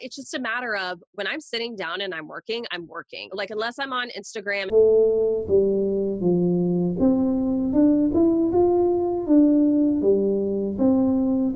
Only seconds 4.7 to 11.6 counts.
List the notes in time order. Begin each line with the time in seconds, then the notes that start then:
4.70 A3
5.48 G3
6.20 F3
6.99 C4
7.73 D4
8.13 E4
8.52 F4
9.26 D4
10.01 G3
10.78 C4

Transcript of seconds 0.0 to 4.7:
it's just a matter of when I'm sitting down and I'm working, I'm working. Like unless I'm on Instagram